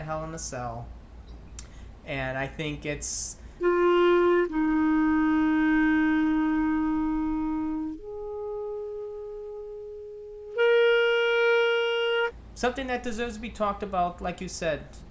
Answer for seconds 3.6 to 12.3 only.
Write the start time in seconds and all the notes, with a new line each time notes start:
3.60 F4
4.49 D#4
7.95 G#4
10.56 A#4